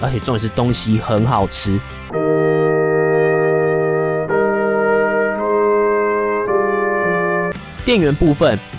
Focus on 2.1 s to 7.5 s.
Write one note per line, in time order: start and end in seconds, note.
2.10 4.28 D#3
2.10 4.28 A#3
2.10 4.26 G4
2.10 4.28 D#5
4.26 5.35 G3
4.26 6.45 D#4
4.26 5.35 A#4
4.26 5.37 A#4
5.35 6.44 G#3
5.35 7.52 G#4
5.35 6.47 C5
6.45 7.01 G3
6.45 7.52 F4
6.45 7.52 D5
7.02 7.52 F3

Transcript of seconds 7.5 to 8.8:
店员部分，